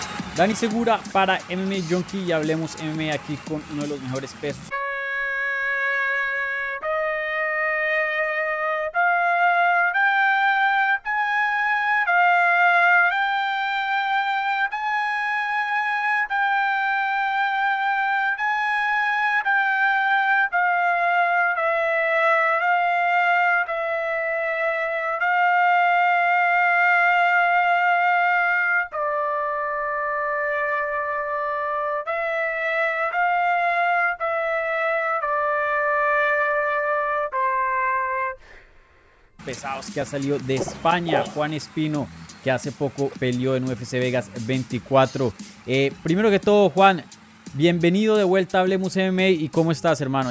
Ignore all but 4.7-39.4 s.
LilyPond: \new Staff \with { instrumentName = "trumpet" } { \time 4/4 \tempo 4 = 57 cis''2 dis''2 | f''4 g''4 gis''4 f''4 | g''4. gis''4. g''4~ | g''4 gis''4 g''4 f''4 |
e''4 f''4 e''4. f''8~ | f''2. d''4~ | d''2 e''4 f''4 | e''4 d''2 c''4 | }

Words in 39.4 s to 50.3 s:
pesados que ha salido de España, Juan Espino, que hace poco peleó en UFC Vegas 24. Eh, primero que todo, Juan, Bienvenido de vuelta a Hablemos MMA y cómo estás, hermano.